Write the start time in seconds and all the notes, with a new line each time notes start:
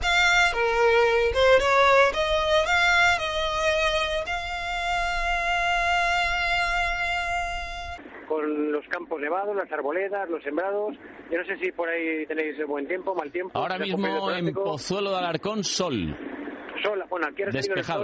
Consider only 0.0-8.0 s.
0.02 F5
0.52 A#4
1.33 C5
1.59 C#5
2.13 D#5
2.65 F5
3.18 D#5
4.26 F5